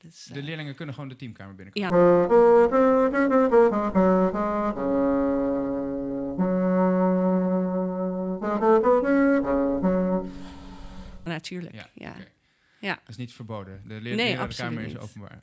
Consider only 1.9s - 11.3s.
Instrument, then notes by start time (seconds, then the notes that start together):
bassoon
1.90 F3
2.28 A#3
2.70 C4
3.11 C#4
3.29 C4
3.50 A#3
3.70 G#3
3.94 F#3
4.32 G#3
4.74 C#3
6.37 F#3
8.41 G#3
8.59 A3
8.82 B3
9.01 C#4
9.42 C#3
9.81 F#3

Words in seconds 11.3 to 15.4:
Ja, natuurlijk. Ja. ja. Okay. Ja. Dat is niet verboden. De leer nee, lerarenkamer is openbaar.